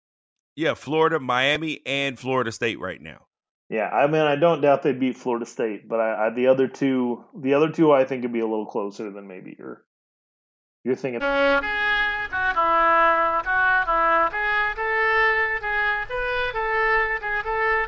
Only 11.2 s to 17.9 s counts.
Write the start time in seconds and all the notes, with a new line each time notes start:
11.20 C#4
11.61 G#4
12.31 F#4
12.54 E4
13.44 F#4
13.86 E4
14.31 G#4
14.76 A4
15.61 G#4
16.09 B4
16.53 A4
17.21 G#4
17.44 A4